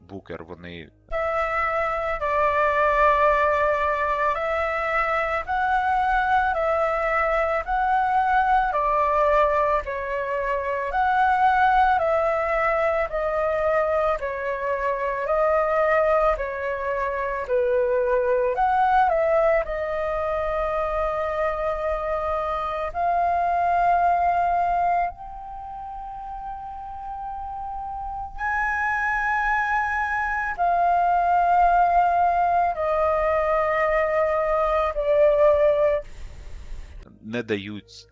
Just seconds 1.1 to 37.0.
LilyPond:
\new Staff \with { instrumentName = "flute" } { \time 4/4 \tempo 4 = 55 e''4 d''2 e''4 | fis''4 e''4 fis''4 d''4 | cis''4 fis''4 e''4 dis''4 | cis''4 dis''4 cis''4 b'4 |
fis''8 e''8 dis''2. | f''2 g''2~ | g''4 gis''2 f''4~ | f''4 dis''2 d''4 | }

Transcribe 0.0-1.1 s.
Букер, вони